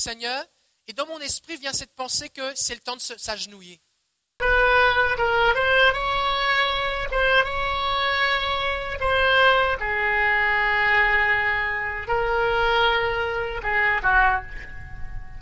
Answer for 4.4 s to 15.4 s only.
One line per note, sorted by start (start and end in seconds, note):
4.40 5.17 B4
5.17 5.54 A#4
5.54 5.93 C5
5.93 7.08 C#5
7.11 7.44 C5
7.44 8.98 C#5
9.00 9.77 C5
9.80 12.07 G#4
12.07 13.61 A#4
13.62 14.01 G#4
14.03 14.41 F#4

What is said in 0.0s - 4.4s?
Seigneur, et dans mon esprit vient cette pensée que c'est le temps de s'agenouiller.